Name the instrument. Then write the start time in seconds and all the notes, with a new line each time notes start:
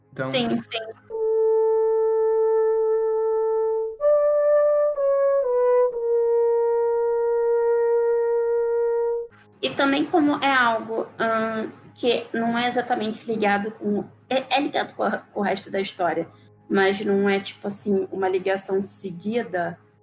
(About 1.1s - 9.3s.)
horn
1.10 A4
3.99 D5
4.95 C#5
5.43 B4
5.92 A#4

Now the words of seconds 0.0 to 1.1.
Então... Sim, sim.